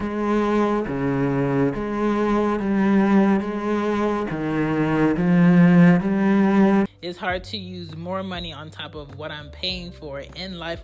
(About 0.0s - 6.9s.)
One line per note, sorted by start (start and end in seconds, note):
0.00 0.86 G#3
0.87 1.73 C#3
1.75 2.59 G#3
2.59 3.40 G3
3.40 4.26 G#3
4.30 5.16 D#3
5.16 6.00 F3
6.00 6.86 G3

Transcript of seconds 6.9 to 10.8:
It's hard to use more money on top of what I'm paying for in life